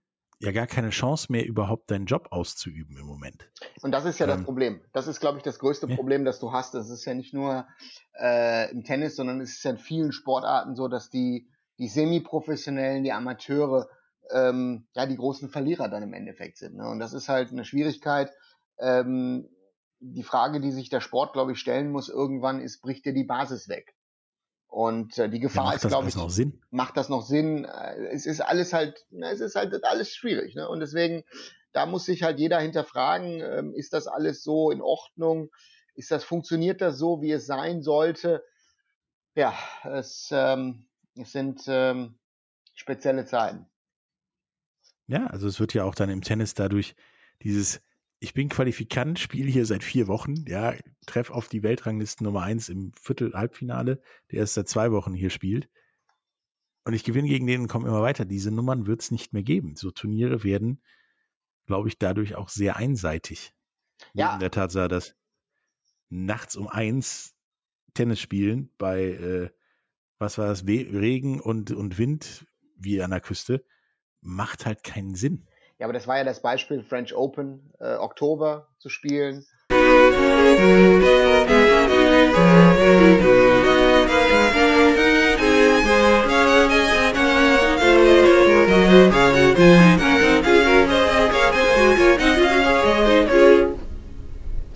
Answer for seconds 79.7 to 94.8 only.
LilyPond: <<
  \new Staff \with { instrumentName = "violin" } { \time 4/4 \tempo 4 = 137 b'4 cis''2 dis''4 | e''4 dis''4 cis''2 | b'4 dis''4 f''2 | fis''4 gis''2 f''8 fis''8 |
gis''4 fis''4. f''8 dis''8 cis''8~ | cis''8 dis''4 f''8 fis''8 gis''4 fis''8~ | fis''8 f''4 dis''4 f''8 gis''4~ | gis''8 fis''8 f''4 dis''4 cis''4 | }
  \new Staff \with { instrumentName = "violin" } { \time 4/4 fis'4. gis'8 ais'4 b'8 ais'8 | gis'4 fis'8 b'4. ais'4 | fis'2 b'4 ais'4~ | ais'4 gis'4 c''4 cis''4 |
dis''4 cis''4. c''4. | ais'4 c''8 cis''4 c''4 ais'8~ | ais'8 gis'8 ais'8 c''8 dis''16 gis'16 cis''8 c''4 | cis''8 dis''4 cis''4 c''8 gis'4 | }
  \new Staff \with { instrumentName = "viola" } { \time 4/4 dis'4 cis'4 fis'2 | b8 cis'8 dis'4 gis'4 fis'8 e'8 | dis'2. d'4 | dis'2 gis'2~ |
gis'4 cis'4 dis'8 f'4.~ | f'8 fis'4 gis'8 fis'8 f'8 dis'8 cis'8 | dis'8 f'8 fis'8 gis'2 fis'8 | f'8 dis'8 f'16 fis'16 gis'4 dis'8 f'4 | }
  \new Staff \with { instrumentName = "cello" } { \time 4/4 b4 ais4 fis4 b4 | gis8 ais8 b4 f4 fis4 | b,4 b4 ais8 gis8 ais4 | dis'4 c'4 gis4 cis'4~ |
cis'8 c'8 ais4. a4 ais8 | gis8 fis4 cis4 f4 ais8 | c'8 cis'4. c'8 ais8 c'16 ais16 gis8 | ais8 c'8 cis'4 gis4 cis'4 | }
>>